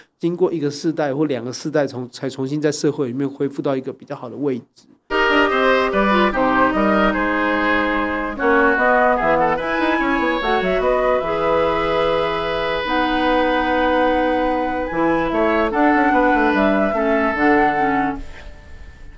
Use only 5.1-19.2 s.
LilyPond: <<
  \new Staff \with { instrumentName = "flute" } { \time 4/4 \tempo 4 = 147 dis''2 d''4 c''4 | dis''4 c''2. | cis''4 dis''4 e''8 fis''8 gis''4~ | gis''4 fis''8 e''8 dis''4 e''4~ |
e''2. fis''4~ | fis''1 | gis''4 e''4 fis''2 | e''2 fis''2 | }
  \new Staff \with { instrumentName = "oboe" } { \time 4/4 ais'4 c''4 b'4 g'4 | ais'4 gis'2. | fis'2 gis'8 a'8 b'4 | cis''2 b'2~ |
b'1~ | b'1~ | b'4 cis''4 a'4 b'4~ | b'4 a'2. | }
  \new Staff \with { instrumentName = "clarinet" } { \time 4/4 g'2~ g'8 f'8 dis'4~ | dis'1 | cis'4 b2 e'4~ | e'4 fis'2 gis'4~ |
gis'2. dis'4~ | dis'1 | e'2 d'2~ | d'4 cis'4 d'4 cis'4 | }
  \new Staff \with { instrumentName = "bassoon" } { \time 4/4 dis'8 d'8 c'4 g4 c4 | g4 gis2. | ais4 b4 e4 e'8 dis'8 | cis'8 b8 a8 fis8 b4 e4~ |
e2. b4~ | b1 | e4 a4 d'8 cis'8 b8 a8 | g4 a4 d2 | }
>>